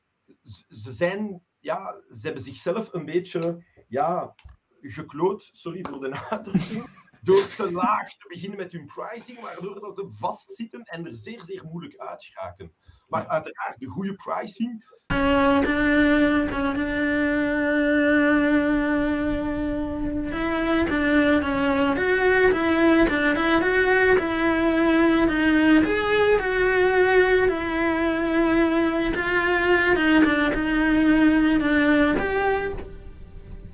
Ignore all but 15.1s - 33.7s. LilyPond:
\new Staff \with { instrumentName = "cello" } { \time 4/4 \tempo 4 = 109 cis'4 d'4. cis'8 d'4~ | d'1~ | d'4. e'4 d'4 cis'8~ | cis'8 fis'4 e'4 d'8 e'8 fis'8~ |
fis'8 e'2 dis'4 gis'8~ | gis'8 fis'2 e'4.~ | e'4. f'4. dis'8 d'8 | dis'2 d'4 g'4 | }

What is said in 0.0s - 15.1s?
ze zijn, ja, ze hebben zichzelf een beetje, ja, gekloot, sorry voor de uitdrukking, door te laag te beginnen met hun pricing, waardoor dat ze vastzitten en er zeer, zeer moeilijk uitgeraken. Maar uiteraard, de goede pricing